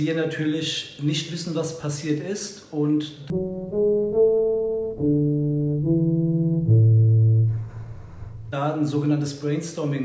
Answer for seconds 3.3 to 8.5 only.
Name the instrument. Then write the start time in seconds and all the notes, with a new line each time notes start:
tuba
3.30 F#3
3.71 G#3
4.12 A3
4.99 D3
5.83 E3
6.66 A2